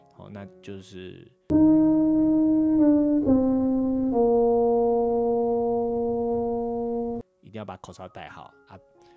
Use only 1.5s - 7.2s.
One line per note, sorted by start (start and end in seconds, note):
1.50 2.78 D#4
2.78 3.22 D4
3.25 4.12 C4
4.12 7.21 A#3